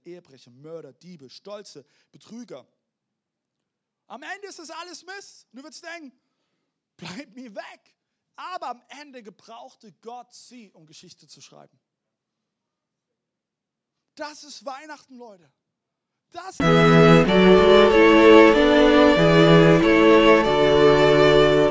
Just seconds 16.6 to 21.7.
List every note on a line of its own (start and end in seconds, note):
16.60 17.24 E3
16.60 17.27 B3
16.60 17.26 G#4
16.60 17.24 E5
17.26 17.58 F#3
17.26 17.91 F#4
17.26 19.16 A4
17.26 17.90 D5
17.58 17.90 G#3
17.90 18.53 A3
17.90 18.54 E4
17.90 18.54 C#5
18.53 19.16 B3
18.53 19.17 D4
18.53 19.81 D5
19.16 19.79 E3
19.16 20.44 E4
19.16 19.80 G#4
19.81 20.46 A3
19.81 21.71 A4
19.81 20.43 C#5
20.43 21.71 D3
20.43 21.71 F#4
20.43 21.71 D5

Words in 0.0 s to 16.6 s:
Ehebrecher, Mörder, Diebe, Stolze, Betrüger. Am Ende ist das alles Mist. Du würdest denken, bleib mir weg. Aber am Ende gebrauchte Gott sie, um Geschichte zu schreiben. Das ist Weihnachten, Leute. Das